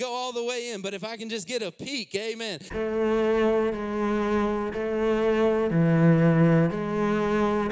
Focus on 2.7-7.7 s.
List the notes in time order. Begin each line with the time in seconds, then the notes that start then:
2.73 A3
3.73 G#3
4.73 A3
5.70 E3
6.70 G#3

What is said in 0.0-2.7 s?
go all the way in, but if I can just get a peek, amen,